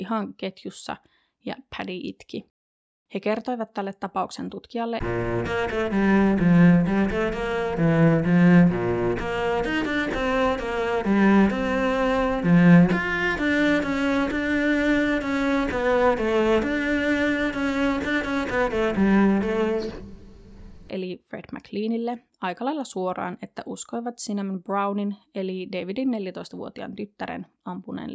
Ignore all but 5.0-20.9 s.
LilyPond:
\new Staff \with { instrumentName = "cello" } { \time 4/4 \tempo 4 = 129 ais,4 ais8 a8 g4 f4 | g8 a8 ais4 e4 f4 | ais,4 ais4 dis'8 d'8 c'4 | ais4 g4 c'2 |
f4 f'4 d'4 cis'4 | d'2 cis'4 b4 | a4 d'2 cis'4 | d'8 cis'8 b8 a8 g4 a4 | }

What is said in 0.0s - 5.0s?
ihan ketjussa ja Paddy itki. He kertoivat tälle tapauksen tutkijalle